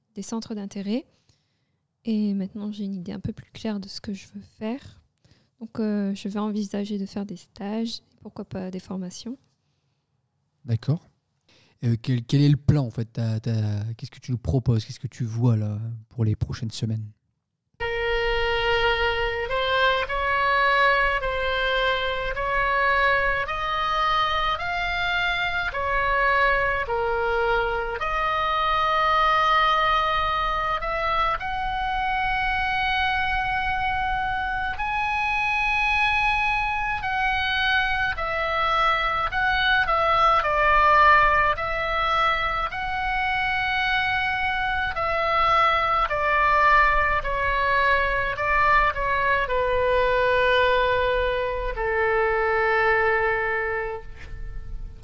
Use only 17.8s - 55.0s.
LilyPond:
\new Staff \with { instrumentName = "oboe" } { \time 4/4 \tempo 4 = 53 ais'4. c''8 cis''4 c''4 | cis''4 dis''4 f''4 cis''4 | ais'4 dis''2~ dis''8 e''8 | fis''2. gis''4~ |
gis''4 fis''4 e''4 fis''8 e''8 | d''4 e''4 fis''2 | e''4 d''4 cis''4 d''8 cis''8 | b'2 a'2 | }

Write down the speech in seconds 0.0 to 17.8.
des centres d'intérêt, et maintenant j'ai une idée un peu plus claire de ce que je veux faire. Donc euh, je vais envisager de faire des stages, pourquoi pas des formations. D'accord. Euh, quel, est le plan en fait? Qu'est-ce que tu nous proposes? Qu'est-ce que tu vois là pour les prochaines semaines?